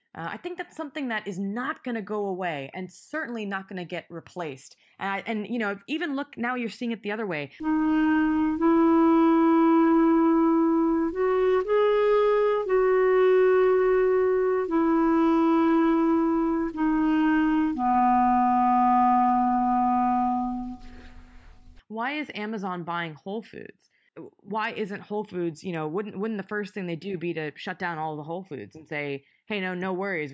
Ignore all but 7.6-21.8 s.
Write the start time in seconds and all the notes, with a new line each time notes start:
7.60 D#4
8.57 E4
11.11 F#4
11.64 G#4
12.65 F#4
14.67 E4
16.73 D#4
17.74 B3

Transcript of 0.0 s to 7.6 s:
Uh, I think that's something that is not going to go away and certainly not going to get replaced. I, and you know, even look now, you're seeing it the other way.